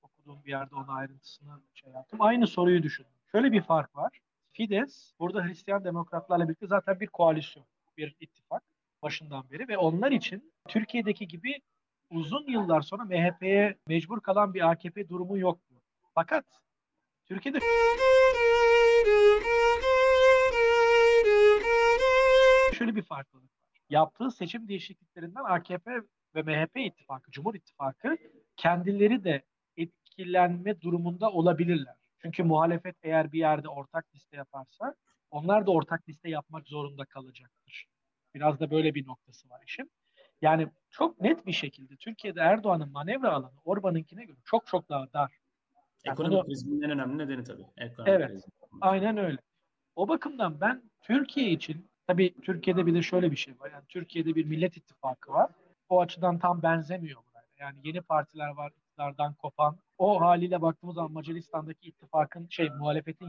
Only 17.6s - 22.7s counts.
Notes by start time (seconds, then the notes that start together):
17.60 A#4
17.98 C5
18.33 A#4
19.04 G#4
19.43 A#4
19.82 C5
20.51 A#4
21.24 G#4
21.62 A#4
21.98 C5